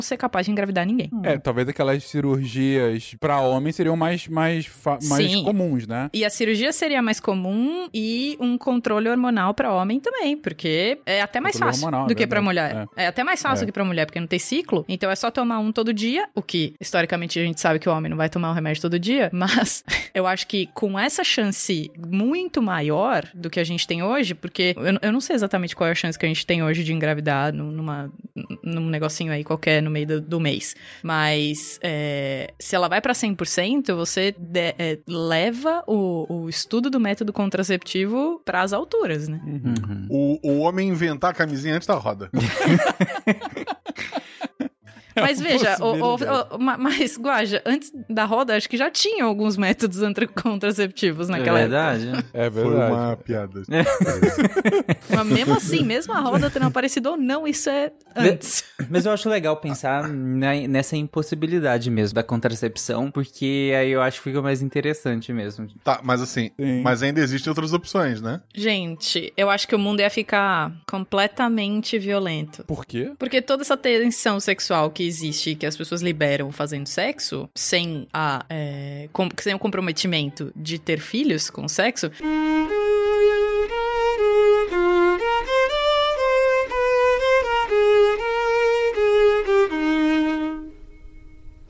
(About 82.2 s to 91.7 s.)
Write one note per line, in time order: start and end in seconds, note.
82.20 82.68 D#4
82.68 83.68 G#4
83.69 84.17 A#4
84.17 84.67 G#4
84.71 85.19 F4
85.19 85.44 A#4
85.46 85.69 C5
85.69 86.16 D5
86.16 86.66 C5
86.69 87.19 B4
87.19 87.43 C5
87.43 87.68 A#4
87.69 88.18 G#4
88.18 88.93 A#4
88.94 89.44 G#4
89.45 89.69 G4
89.69 90.69 D#4